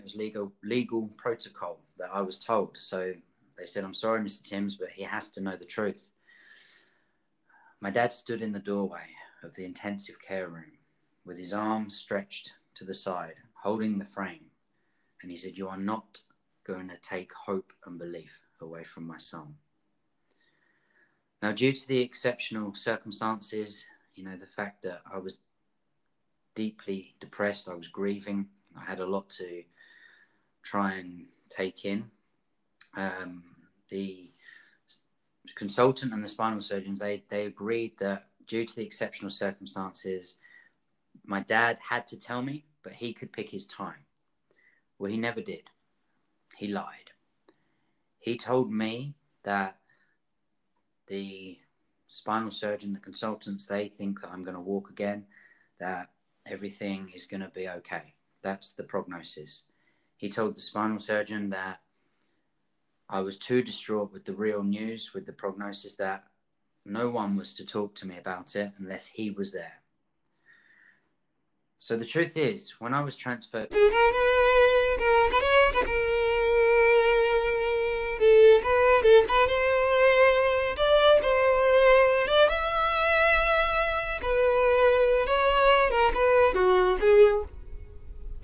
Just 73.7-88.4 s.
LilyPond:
\new Staff \with { instrumentName = "violin" } { \time 4/4 \tempo 4 = 140 gis'8 ais'8 b'2 ais'8. b'16 | cis''8. b'16 ais'2.~ | ais'2~ ais'8 a'4 b'8~ | b'8 a'8 b'8 c''2~ c''8~ |
c''8 d''4 c''2~ c''8 | d''8 e''2.~ e''8~ | e''8 b'2~ b'8 cis''4~ | cis''8 ais'8 b'4 fis'4 gis'4 | }